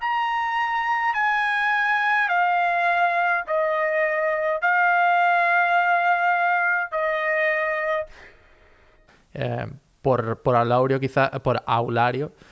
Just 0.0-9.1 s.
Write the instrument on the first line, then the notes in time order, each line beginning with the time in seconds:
trumpet
0.00 A#5
1.14 G#5
2.29 F5
3.47 D#5
4.61 F5
6.91 D#5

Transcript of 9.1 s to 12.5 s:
eh, por, por aulario, quizá, por aulario,